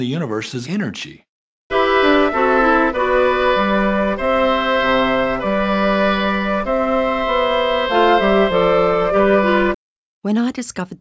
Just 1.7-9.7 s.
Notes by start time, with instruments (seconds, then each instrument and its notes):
1.70 bassoon E4, clarinet G4, oboe B4, flute E5
2.02 bassoon D4
2.32 bassoon C4, clarinet F#4, oboe A4
2.60 clarinet E4
2.93 bassoon B3, clarinet F#4, oboe B4, flute D5
3.55 bassoon G3, clarinet G4
4.17 bassoon C4, oboe C5, flute E5
4.80 bassoon C3
5.39 bassoon G3, oboe B4, flute D5
6.64 bassoon C4, oboe C5, flute E5
7.26 bassoon B3
7.89 bassoon A3, clarinet F4, flute F5
8.19 bassoon G3, clarinet G4, flute E5
8.49 bassoon F3, clarinet A4, flute D5
9.11 bassoon G3, clarinet G4, oboe B4
9.43 clarinet F4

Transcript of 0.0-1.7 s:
the universe is energy.